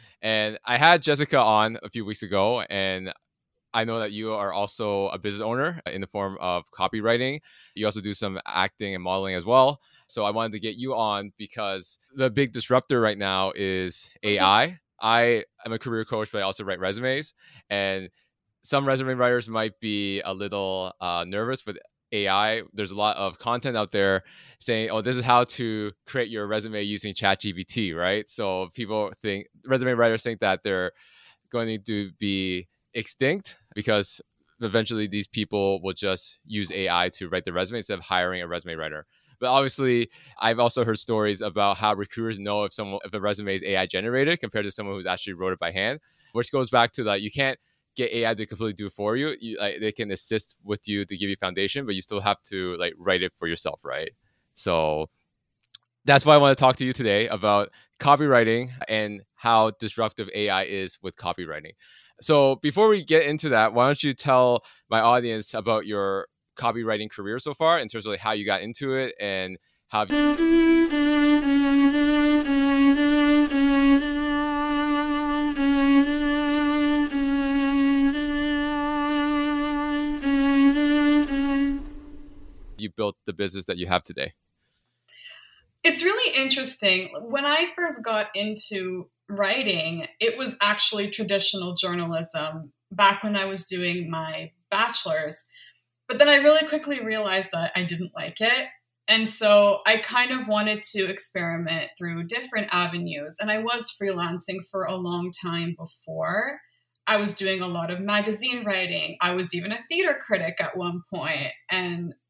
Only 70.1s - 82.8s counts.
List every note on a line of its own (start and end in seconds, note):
70.10 70.36 D4
70.38 70.89 E4
70.90 71.42 D4
71.42 71.91 C#4
71.91 72.43 D4
72.45 72.95 C#4
72.95 73.47 D4
73.50 73.99 C#4
73.99 75.55 D4
75.55 76.05 C#4
76.05 77.08 D4
77.11 78.13 C#4
78.13 80.20 D4
80.22 80.73 C#4
80.73 81.25 D4
81.27 81.79 C#4